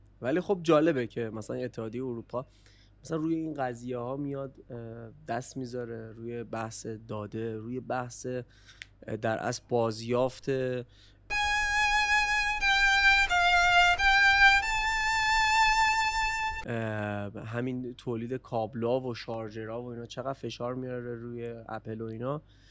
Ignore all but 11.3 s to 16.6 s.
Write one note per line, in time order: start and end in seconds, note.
11.30 12.60 G#5
12.60 13.27 G5
13.29 13.96 F5
13.98 14.61 G5
14.61 16.61 A5